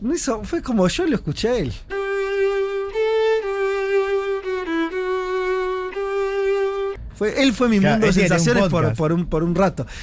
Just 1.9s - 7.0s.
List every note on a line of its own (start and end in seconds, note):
1.90 2.91 G4
2.93 3.42 A4
3.42 4.43 G4
4.43 4.66 F#4
4.66 4.91 E4
4.91 5.92 F#4
5.93 6.94 G4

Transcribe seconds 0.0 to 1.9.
No hizo- fue como yo lo escuché a él.